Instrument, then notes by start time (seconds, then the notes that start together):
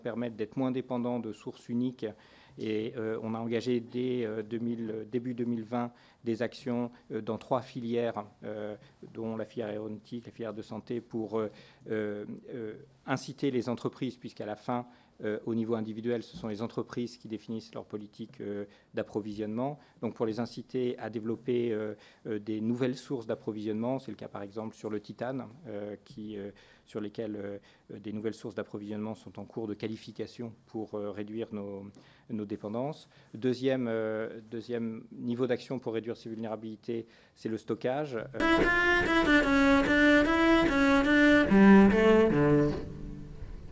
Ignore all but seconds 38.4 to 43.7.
cello
38.40 E4
38.63 F4
39.06 E4
39.26 D4
39.43 C#4
39.86 D4
40.25 E4
40.69 C#4
41.05 D4
41.49 G3
41.91 A3
42.30 D3